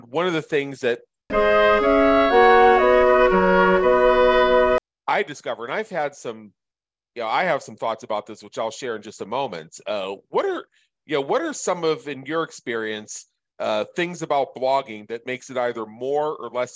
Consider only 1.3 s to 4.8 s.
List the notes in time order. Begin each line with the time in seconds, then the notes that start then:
1.30 G#3 G#4 C5 D#5
1.80 C#4 C#5 E5
2.30 A#3 F#4 F#5
2.78 B3 D#5
3.07 B4
3.29 F#3 A#4 C#5
3.81 B3 B4 D#5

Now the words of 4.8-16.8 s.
I discovered, and I've had some, you know, I have some thoughts about this, which I'll share in just a moment. Uh, what are you know, what are some of in your experience? uh, things about blogging that makes it either more or less